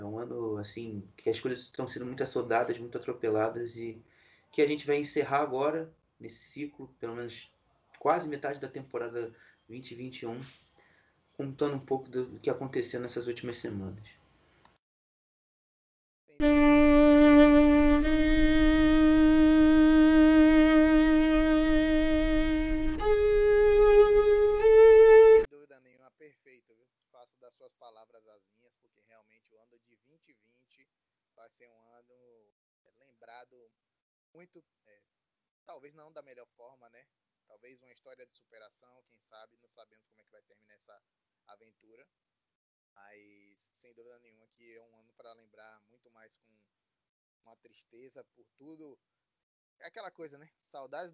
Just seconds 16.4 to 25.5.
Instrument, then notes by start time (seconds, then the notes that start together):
viola
16.40 D4
18.02 D#4
22.99 G#4
24.60 A4